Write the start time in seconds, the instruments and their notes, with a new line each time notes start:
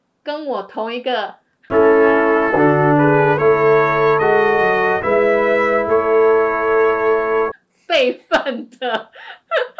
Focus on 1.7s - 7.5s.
1.70 tuba A3, trombone C#4, horn E4, trumpet A4
2.53 tuba D3, trombone D4, horn F#4
2.98 horn G#4, trumpet B4
3.37 tuba A3, trombone E4, horn A4, trumpet C#5
4.18 tuba G#3, trombone F#4, trumpet D#5
4.60 tuba F#3
5.02 tuba G#3, trombone E4, horn B4, trumpet E5
5.87 tuba A3, horn A4, trumpet C#5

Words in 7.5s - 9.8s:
辈分的